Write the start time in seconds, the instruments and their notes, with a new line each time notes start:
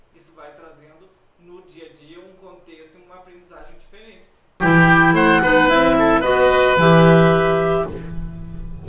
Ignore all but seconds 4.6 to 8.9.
4.60 double bass E3, clarinet E4 G5, oboe G4
5.13 double bass A3, oboe C5, clarinet F#5
5.42 double bass B3, clarinet D#4, oboe B4
5.69 double bass C4, clarinet E4 E5
5.98 oboe A4
6.20 double bass B3, clarinet F#4 D#5, oboe B4
6.77 double bass E3, clarinet G4 E5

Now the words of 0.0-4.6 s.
isso vai trazendo no dia a dia um contexto e uma aprendizagem diferente.